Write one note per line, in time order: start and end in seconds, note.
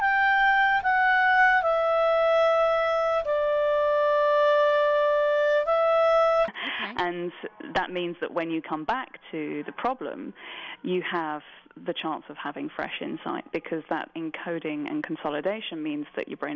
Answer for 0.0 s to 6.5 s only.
0.00 0.81 G5
0.82 1.62 F#5
1.62 3.24 E5
3.24 5.65 D5
5.65 6.46 E5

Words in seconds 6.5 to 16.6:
and that means that when you come back to the problem, you have the chance of having fresh insight because that encoding and consolidation means that your brain